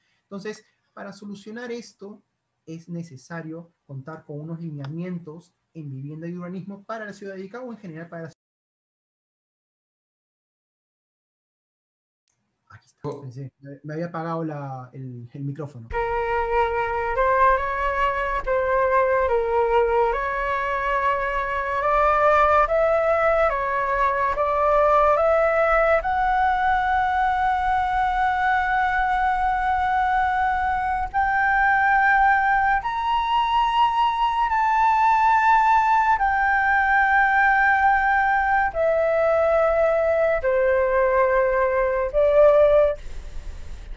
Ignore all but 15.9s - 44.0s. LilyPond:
\new Staff \with { instrumentName = "flute" } { \time 4/4 \tempo 4 = 71 ais'4. c''8 cis''4 c''4 | ais'4 cis''2 d''4 | e''4 cis''4 d''4 e''4 | fis''1~ |
fis''2 g''2 | ais''2 a''2 | g''2. e''4~ | e''4 c''2 d''4 | }